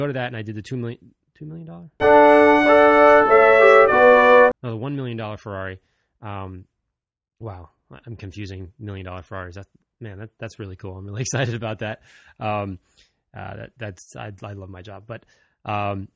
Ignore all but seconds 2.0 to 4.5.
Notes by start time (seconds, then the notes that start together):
2.00 D4 A4 F#5
2.62 A4 D5
3.25 A3 C#5 E5
3.59 G4
3.87 B3 F#4 B4 D5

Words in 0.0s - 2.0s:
go to that and I did the $2 million, $2 million? No,